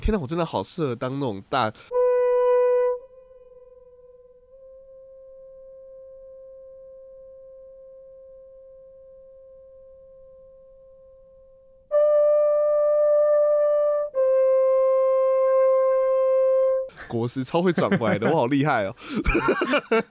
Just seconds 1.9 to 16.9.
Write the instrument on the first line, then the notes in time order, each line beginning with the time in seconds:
horn
1.90 B4
2.99 C5
11.90 D5
14.14 C5